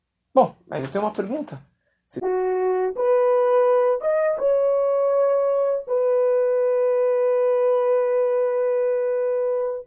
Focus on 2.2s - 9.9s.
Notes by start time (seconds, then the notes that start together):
2.21 F#4
2.95 B4
4.01 D#5
4.38 C#5
5.87 B4